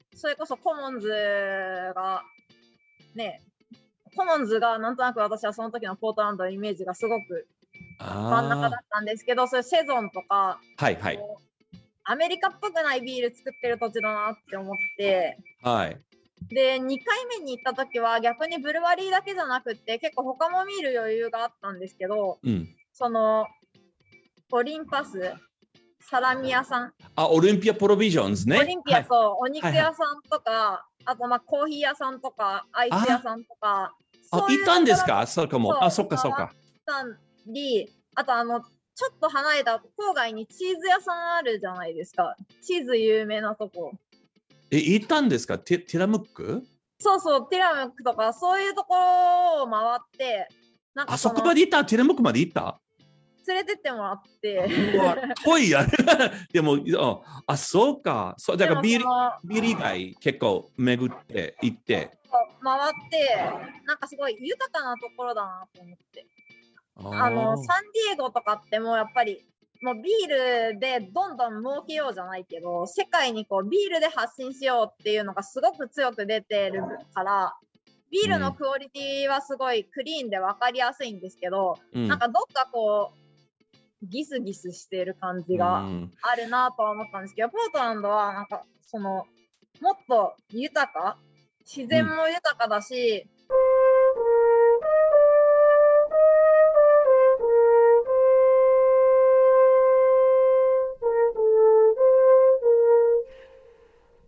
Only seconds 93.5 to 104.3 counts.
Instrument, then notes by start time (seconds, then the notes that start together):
horn
93.50 C5
94.16 A#4
94.81 D#5
95.11 D5
96.11 D#5
96.74 D5
97.05 C5
97.39 A#4
98.05 C5
101.01 A#4
101.35 A4
101.96 C5
102.62 A#4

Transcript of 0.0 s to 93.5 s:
う、それこそコモンズが、ね、コモンズがなんとなく私はその時のポートランドのイメージがすごく真ん中だあったんですけど、そういうセゾンとか、あはいはい。アメリカっぽくないビール作ってる土地だなって思って、はい。で、2回目に行った時は逆にブルワリーだけじゃなくって結構他も見る余裕があったんですけど、うん。そのオリンパス、サラミ屋さん、あ、オリンピアプロビジョンズね。オリンピア、はいそう、お肉屋さんとか、あとまあコーヒー屋さんとか、アイス屋さんとか、あ、そういう行ったんですか？そも。あ、そっかそっか。たり、あとあの、ちょっと離れた郊外にチーズ屋さんあるじゃないですか。チーズ有名なとこ。え、行ったんですか？テティラムック？そうそう、ティラムックとか、そういうところを回って、なんかあそこまで行った？ティラムックまで行った？連れてってもらって、遠いや。でも、ああ、そうか。そうだからビールでもそのビール以外結構巡って行って。回って、なんかすごい豊かなところだなと思って。ああの、ー。サンディエゴとかってもうやっぱり、もうビールでどんどん儲けようじゃないけど、世界にこうビールで発信しようっていうのがすごく強く出てるから、ビールのクオリティはすごいクリーンで分かりやすいんですけど、うん。なんかどっかこう、ギスギスしてる感じがうん。あるなとは思ったんですけど、ポートランドはなんかその、もっと豊か自然も豊かだし、